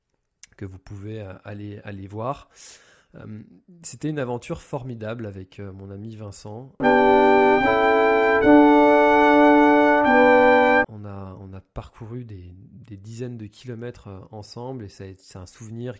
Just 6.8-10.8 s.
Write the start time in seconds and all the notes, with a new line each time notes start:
6.80 B3 D4 G4 G5
7.60 C#4 E4 A4
8.41 D4 F#5
10.04 B3 B4 G5